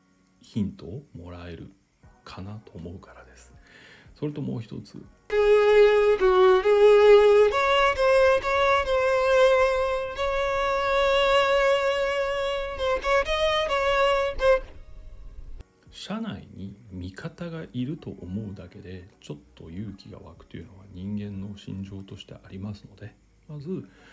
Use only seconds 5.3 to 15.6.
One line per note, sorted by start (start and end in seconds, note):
5.30 6.18 G#4
6.20 6.63 F#4
6.63 7.51 G#4
7.51 7.95 C#5
7.96 8.40 C5
8.42 8.85 C#5
8.85 10.15 C5
10.15 12.77 C#5
12.77 12.99 C5
13.03 13.25 C#5
13.25 13.68 D#5
13.68 14.34 C#5
14.39 14.61 C5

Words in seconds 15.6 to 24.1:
社内に味方がいると思うだけでちょっと勇気が湧くというのは人間の心情としてありますのでまず